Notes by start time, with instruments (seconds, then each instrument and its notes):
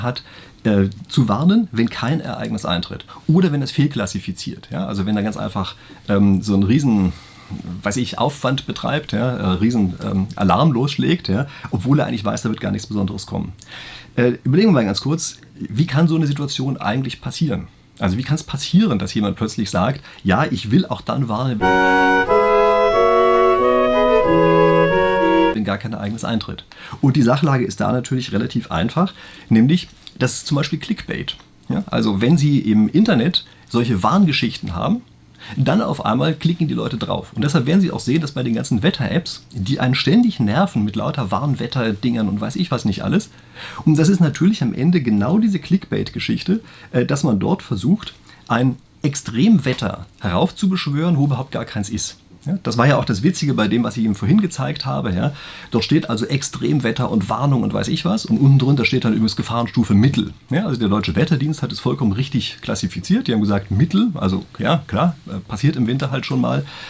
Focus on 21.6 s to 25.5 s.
21.60 tuba F#3, viola C#4, saxophone A#4, clarinet F#5
22.25 tuba G#3, viola G#4, saxophone B4, clarinet E5
22.90 tuba A#3, viola F#4, saxophone C#5
23.58 tuba B3, clarinet D#5
23.91 viola G#4, saxophone B4
24.08 viola A4
24.22 tuba E3, viola G#4, clarinet C#5
24.88 tuba F#3, viola F#4, saxophone A#4
25.20 viola E4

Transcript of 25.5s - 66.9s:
wenn gar kein Ereignis eintritt? Und die Sachlage ist da natürlich relativ einfach, nämlich das ist zum Beispiel Clickbait. Ja? Also wenn Sie im Internet solche Warngeschichten haben, dann auf einmal klicken die Leute drauf. Und deshalb werden Sie auch sehen, dass bei den ganzen Wetter-Apps, die einen ständig nerven mit lauter Warnwetter-Dingern und weiß ich was nicht alles, und das ist natürlich am Ende genau diese Clickbait-Geschichte, äh, dass man dort versucht, ein Extremwetter heraufzubeschwören, wo überhaupt gar keins ist. Ja, das war ja auch das Witzige bei dem, was ich Ihnen vorhin gezeigt habe. Ja. Dort steht also Extremwetter und Warnung und weiß ich was. Und unten drunter steht dann übrigens Gefahrenstufe Mittel. Ja, also der Deutsche Wetterdienst hat es vollkommen richtig klassifiziert. Die haben gesagt Mittel, also ja, klar, äh, passiert im Winter halt schon mal,